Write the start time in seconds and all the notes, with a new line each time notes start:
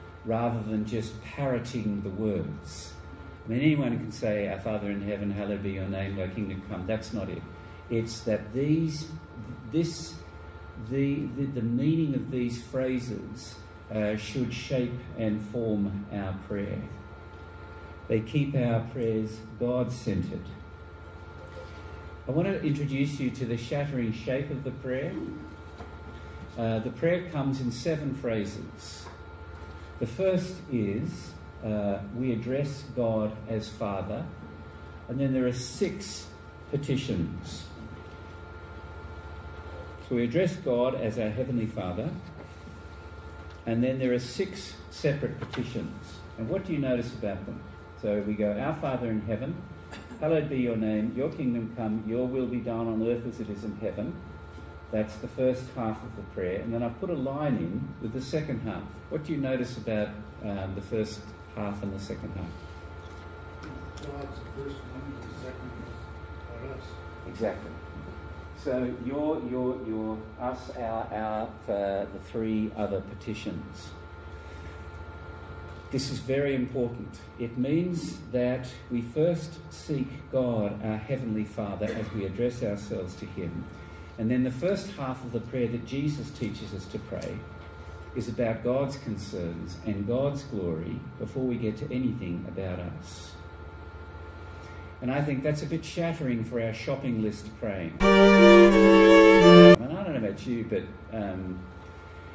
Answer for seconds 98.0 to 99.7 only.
98.00 G3 G4 A#4 D5
98.37 F4
98.70 E4 A4 C#5
99.39 F3 F4 D5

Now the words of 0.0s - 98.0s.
rather than just parroting the words. I mean, anyone can say, Our Father in heaven, hallowed be your name, thy kingdom come. That's not it. It's that these, this, the, the, the meaning of these phrases uh, should shape and form our prayer. They keep our prayers God centered. I want to introduce you to the shattering shape of the prayer. Uh, the prayer comes in seven phrases. The first is uh, we address God as Father, and then there are six petitions. So we address God as our Heavenly Father, and then there are six separate petitions. And what do you notice about them? So we go, Our Father in heaven, hallowed be your name, your kingdom come, your will be done on earth as it is in heaven. That's the first half of the prayer. And then I've put a line in with the second half. What do you notice about um, the first half and the second half? God's the first one, the second is about us. Exactly. So your, your, your, us, our, our, uh, the three other petitions. This is very important. It means that we first seek God, our Heavenly Father, as we address ourselves to Him. And then the first half of the prayer that Jesus teaches us to pray is about God's concerns and God's glory before we get to anything about us. And I think that's a bit shattering for our shopping list praying.